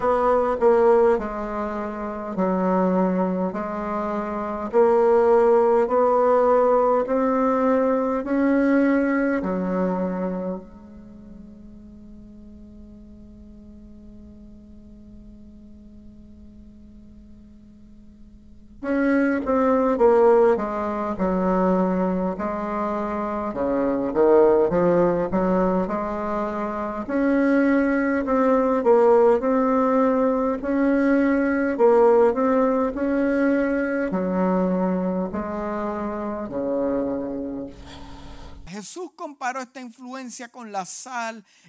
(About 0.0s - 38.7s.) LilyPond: \new Staff \with { instrumentName = "bassoon" } { \time 4/4 \tempo 4 = 51 b8 ais8 gis4 fis4 gis4 | ais4 b4 c'4 cis'4 | fis4 gis2.~ | gis1 |
cis'8 c'8 ais8 gis8 fis4 gis4 | cis8 dis8 f8 fis8 gis4 cis'4 | c'8 ais8 c'4 cis'4 ais8 c'8 | cis'4 fis4 gis4 cis4 | }